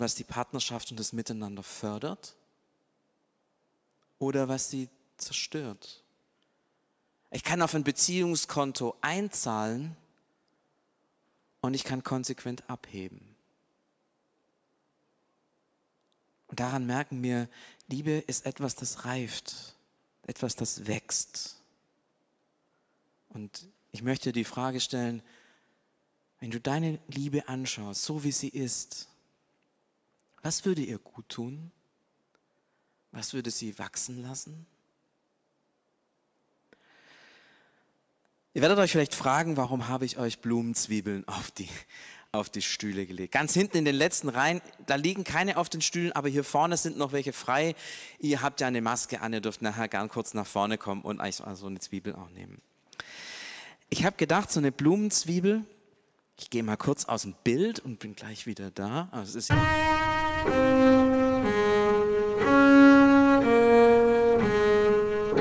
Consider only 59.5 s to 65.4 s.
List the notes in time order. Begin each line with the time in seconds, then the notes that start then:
59.50 D#4
60.48 C4
61.43 G#3
62.43 C#4
63.42 A#3
64.41 G#3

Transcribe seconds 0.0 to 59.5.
was die Partnerschaft und das Miteinander fördert oder was sie zerstört. Ich kann auf ein Beziehungskonto einzahlen und ich kann konsequent abheben. Und daran merken wir, Liebe ist etwas, das reift, etwas, das wächst. Und ich möchte die Frage stellen, wenn du deine Liebe anschaust, so wie sie ist, was würde ihr gut tun? Was würde sie wachsen lassen? Ihr werdet euch vielleicht fragen, warum habe ich euch Blumenzwiebeln auf die, auf die Stühle gelegt. Ganz hinten in den letzten Reihen, da liegen keine auf den Stühlen, aber hier vorne sind noch welche frei. Ihr habt ja eine Maske an, ihr dürft nachher gern kurz nach vorne kommen und euch so eine Zwiebel auch nehmen. Ich habe gedacht, so eine Blumenzwiebel, ich gehe mal kurz aus dem Bild und bin gleich wieder da. Also es